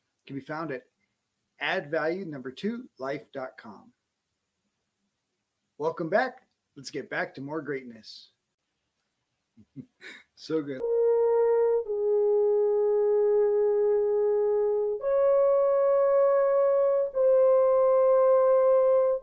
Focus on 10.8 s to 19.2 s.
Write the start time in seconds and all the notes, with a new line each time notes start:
10.80 A#4
11.85 G#4
15.00 C#5
17.13 C5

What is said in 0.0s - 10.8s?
It can be found at addvalue number two life.com. Welcome back. Let's get back to more greatness. so good.